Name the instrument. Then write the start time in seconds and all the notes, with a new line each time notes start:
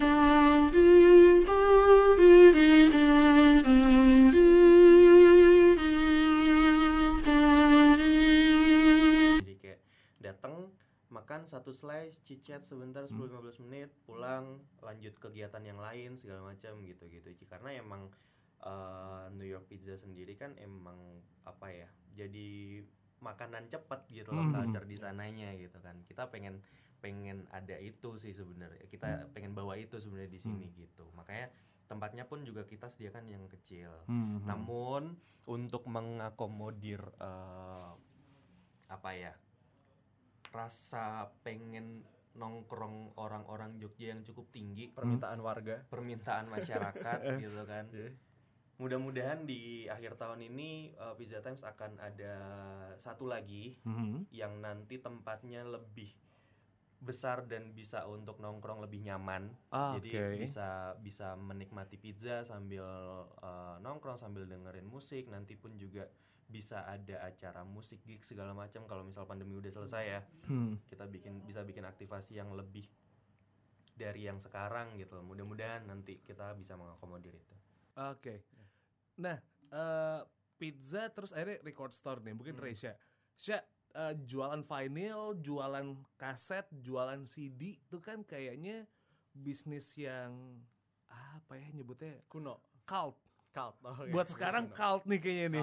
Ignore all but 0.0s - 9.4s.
viola
0.00 D4
0.72 F4
1.47 G4
2.18 F4
2.53 D#4
2.91 D4
3.63 C4
4.32 F4
5.76 D#4
7.25 D4
7.97 D#4